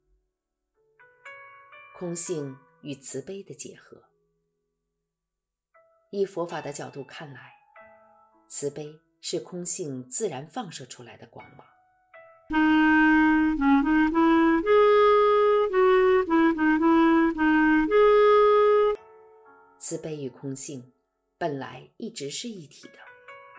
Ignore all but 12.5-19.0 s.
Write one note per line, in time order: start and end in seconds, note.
12.50 13.57 D#4
13.57 13.82 C#4
13.82 14.09 D#4
14.11 14.62 E4
14.62 15.69 G#4
15.69 16.23 F#4
16.26 16.53 E4
16.54 16.78 D#4
16.78 17.32 E4
17.35 17.87 D#4
17.87 18.95 G#4